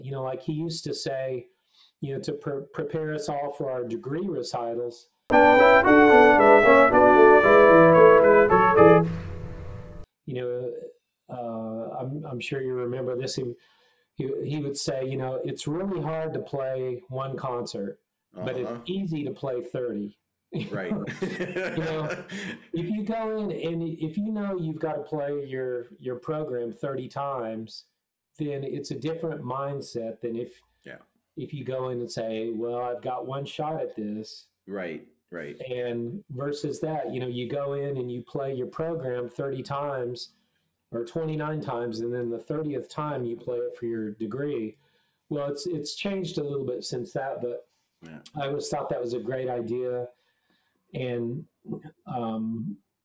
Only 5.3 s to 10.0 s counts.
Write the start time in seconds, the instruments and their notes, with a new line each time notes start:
5.30 tuba B3, trombone D4, horn B4, trumpet G5
5.56 tuba C#4, trombone E4
5.83 tuba D4, trombone F#4, horn A4, trumpet F#5
6.09 tuba B3, trombone D4
6.35 tuba G#3, horn B4, trumpet E5
6.63 tuba A#3, trombone C#4, horn C#5
6.89 tuba B3, trombone D4, horn F#4, trumpet D5
7.15 tuba A3
7.42 tuba G#3, trombone E4, horn B4
7.69 tuba E3
7.93 tuba A3, trumpet C#5
8.22 tuba G#3, trumpet B4
8.48 tuba F#3, trombone A4, horn A4, trumpet C#5
8.75 tuba E3, trombone G#4, trumpet D5